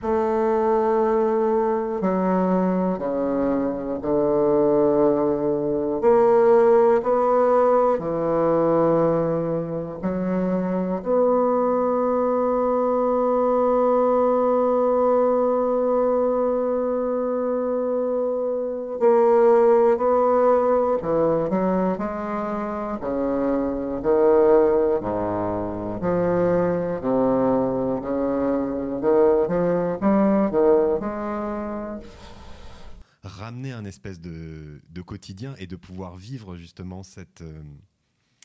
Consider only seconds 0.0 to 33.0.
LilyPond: \new Staff \with { instrumentName = "bassoon" } { \time 4/4 \tempo 4 = 60 a2 fis4 cis4 | d2 ais4 b4 | e2 fis4 b4~ | b1~ |
b2. ais4 | b4 e8 fis8 gis4 cis4 | dis4 gis,4 f4 c4 | cis4 dis8 f8 g8 dis8 gis4 | }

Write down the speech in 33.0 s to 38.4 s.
ramener un espèce de, quotidien et de pouvoir vivre justement cette... Euh,